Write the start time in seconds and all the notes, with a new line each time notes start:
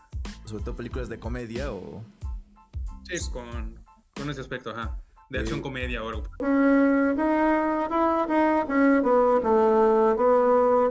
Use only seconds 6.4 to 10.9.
6.40 C#4
7.16 D#4
7.90 E4
8.28 D#4
8.68 C#4
9.02 B3
9.43 A3
10.16 B3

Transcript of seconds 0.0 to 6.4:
sobre todo películas de comedia o. Sí, con, con ese aspecto, ajá. De acción eh, comedia o algo.